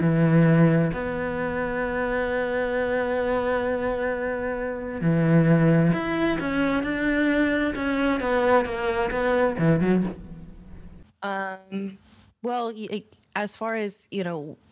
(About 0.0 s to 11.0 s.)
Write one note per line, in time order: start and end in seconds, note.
0.00 0.91 E3
0.93 5.01 B3
5.01 5.92 E3
5.92 6.38 E4
6.39 6.83 C#4
6.83 7.74 D4
7.75 8.20 C#4
8.20 8.65 B3
8.65 9.10 A#3
9.11 9.56 B3
9.58 9.80 E3
9.80 10.03 F#3